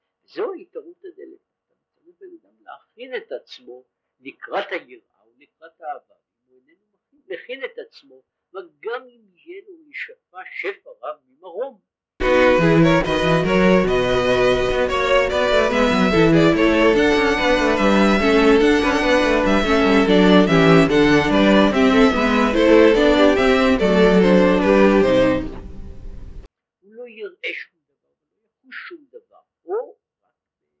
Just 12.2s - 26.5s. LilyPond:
<<
  \new Staff \with { instrumentName = "violin" } { \time 4/4 \tempo 4 = 145 b'4. cis''8 dis''4 cis''4 | dis''2~ dis''8 cis''4 d''8~ | d''8 e''4. d''8 cis''4 fis''8~ | fis''4. e''2 fis''8~ |
fis''4. e''4. d''4 | e''4 fis''4 d''4 e''4~ | e''4 c''4 d''4 e''4 | d''4 c''4 b'4 c''4 | }
  \new Staff \with { instrumentName = "violin" } { \time 4/4 fis'4 gis'8 ais'8 b'4 ais'4 | b'2~ b'8 cis''4 b'8~ | b'4. a'8 gis'8 a'4.~ | a'8 b'2 a'4. |
b'16 a'16 b'4. a'2 | g'4 a'4 b'4 g'8 a'8 | b'4 a'4. g'4. | a'2 g'2 | }
  \new Staff \with { instrumentName = "viola" } { \time 4/4 dis'4 e'4 fis'2~ | fis'1~ | fis'8 b4 e'2 d'8~ | d'2~ d'8 cis'4 d'8~ |
d'2 cis'4 d'4 | cis'4 d'2 c'4 | b4 e'4 d'4 c'4 | a4 d'2 dis'4 | }
  \new Staff \with { instrumentName = "cello" } { \time 4/4 b4 e4 dis8 e8 fis4 | b,2 b8 ais4 b8 | a8 gis8 fis8 e4 a4 d'8 | cis'8 b8 a8 g4 a4 d'8 |
cis'8 b8 a8 g8 a8 g8 fis4 | e4 d4 g4 c'4 | gis4 a4 b4 c'4 | fis2 g4 c4 | }
>>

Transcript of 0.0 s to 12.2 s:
וזו ההתערות הדלת. צריך בן אדם להכין את עצמו לקראת היראה ולקראת האהבה. הוא איננו מכין, את עצמו וגם אם יהיה לו לשפע שפע רב ממרום,